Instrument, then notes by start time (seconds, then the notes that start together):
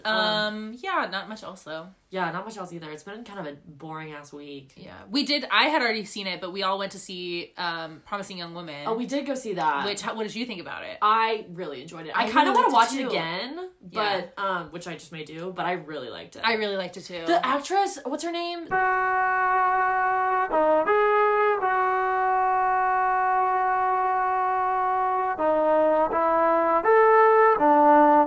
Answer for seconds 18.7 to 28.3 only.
trombone
18.70 F#4
20.50 D#4
20.86 G#4
21.60 F#4
25.38 D#4
26.11 E4
26.84 A4
27.58 D4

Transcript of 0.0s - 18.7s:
Um, um, yeah, not much else though. yeah, not much else either. It's been kind of a boring ass week. Yeah, we did. I had already seen it, but we all went to see um, Promising Young Woman. Oh, we did go see that. which how, what did you think about it? I really enjoyed it. I, I kind of want to watch it again, Yeah. but um, which I just may do. But I really liked it. I really liked it too. the actress, what's her name?